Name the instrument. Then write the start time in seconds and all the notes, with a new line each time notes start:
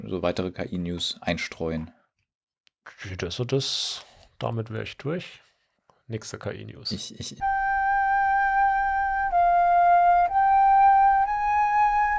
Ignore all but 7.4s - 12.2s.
flute
7.40 G5
9.31 F5
10.28 G5
11.25 G#5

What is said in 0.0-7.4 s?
so, so weitere KI-News einstreuen? Das und das, damit wäre ich durch. Nächste KI-News. Ich, ich,